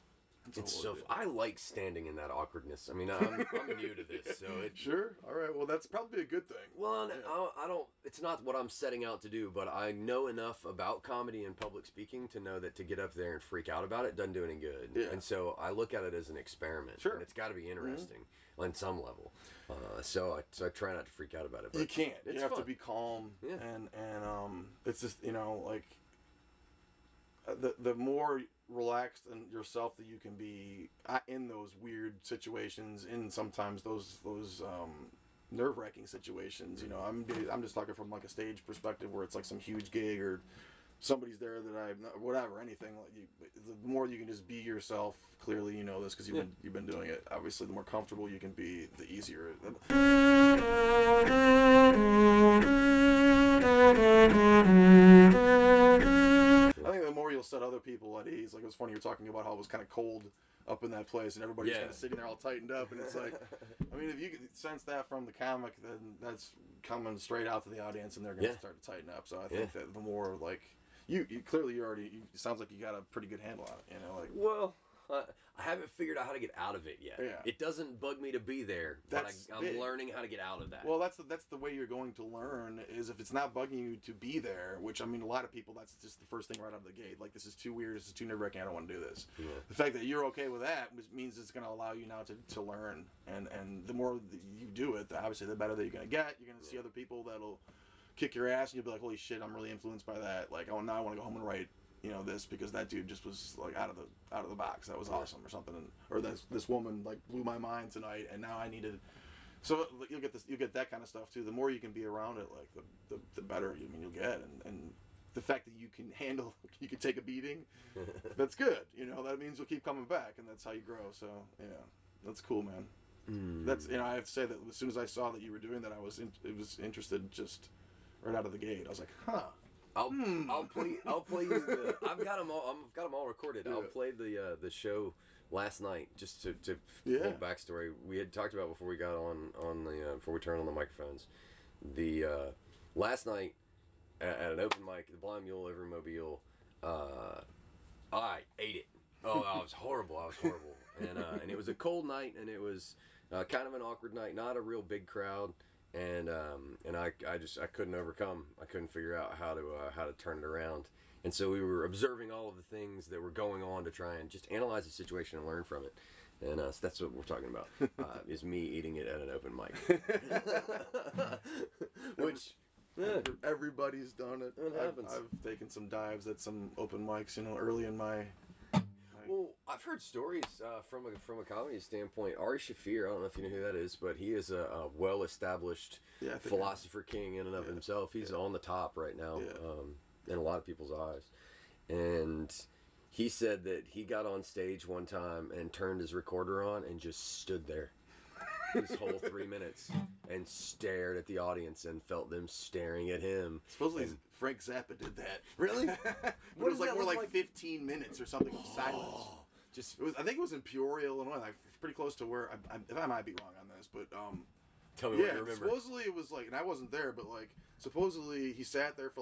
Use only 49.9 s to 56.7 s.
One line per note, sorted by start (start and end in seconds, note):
49.90 50.58 C#4
50.58 51.26 A#3
51.28 51.94 C4
51.94 52.62 G#3
52.63 53.62 C#4
53.62 53.95 B3
53.95 54.29 A3
54.32 54.64 G#3
54.64 55.32 F#3
55.32 56.00 B3
56.03 56.71 C#4